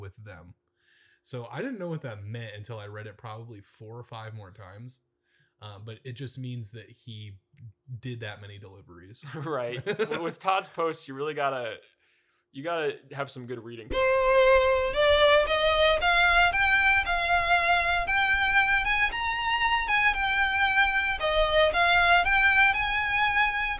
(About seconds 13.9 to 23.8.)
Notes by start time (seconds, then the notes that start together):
13.92 C5
14.93 D5
15.47 D#5
16.01 F5
16.52 G5
17.05 F5
18.06 G5
18.84 G#5
19.11 A#5
19.87 G#5
20.13 G5
21.20 D#5
21.73 F5
22.24 G5
22.73 G#5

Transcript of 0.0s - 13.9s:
with them. So I didn't know what that meant until I read it probably four or five more times. Um, but it just means that he did that many deliveries. right. With- Todd's posts, you really gotta you gotta have some good reading